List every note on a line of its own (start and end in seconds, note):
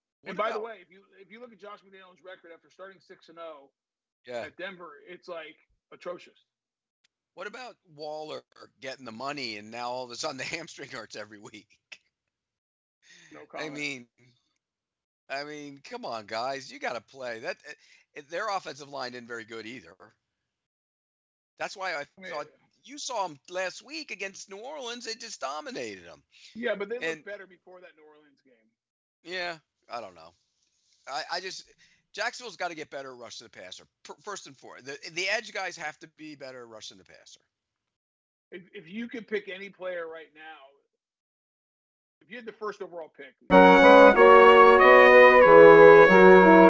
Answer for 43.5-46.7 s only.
43.50 43.79 F#3
43.50 44.13 C#4
43.50 43.80 A#4
43.50 44.15 F#5
43.80 44.14 G#3
43.80 44.13 B4
44.13 44.79 A#3
44.13 45.42 F#4
44.13 44.79 C#5
44.13 45.11 C#5
44.79 45.45 B3
44.79 45.41 D#5
45.11 46.08 B4
45.41 46.08 E3
45.41 46.08 G#4
45.41 46.69 C#5
46.08 46.69 F#3
46.08 46.42 F#4
46.08 46.69 A#4
46.42 46.69 E4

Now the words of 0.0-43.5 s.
What and by the way, if you if you look at Josh McDaniels' record after starting six and zero Yeah. at Denver, it's like atrocious. What about Waller getting the money and now all of a sudden the hamstring hurts every week? No comment. I mean, I mean, come on, guys, you got to play. That uh, their offensive line isn't very good either. That's why I thought you saw them last week against New Orleans. They just dominated them. yeah, but they looked better before that New Orleans game. Yeah, I don't know. I, I just Jacksonville's got to get better at rushing the passer. First and foremost, the the edge guys have to be better at rushing the passer. If, if you could pick any player right now, if you had the first overall pick,